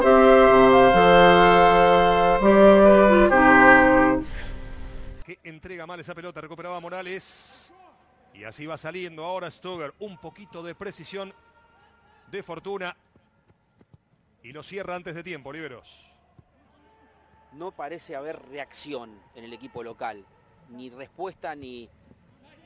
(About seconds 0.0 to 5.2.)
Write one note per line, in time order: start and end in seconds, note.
0.00 0.49 C4
0.00 0.92 G4
0.00 2.82 C5
0.00 0.70 E5
0.49 0.92 C3
0.71 2.40 F5
0.92 2.39 F3
0.92 2.40 A4
2.39 3.30 G3
2.39 3.08 G4
2.39 3.29 D5
2.84 3.29 B4
3.08 3.31 F4
3.29 4.20 C3
3.29 4.22 D#4
3.29 4.19 G4
3.29 4.20 C5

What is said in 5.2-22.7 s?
que entrega mal esa pelota. Recuperaba Morales. Y así va saliendo ahora Stoger. Un poquito de precisión de fortuna. Y lo cierra antes de tiempo, Oliveros. No parece haber reacción en el equipo local. Ni respuesta ni,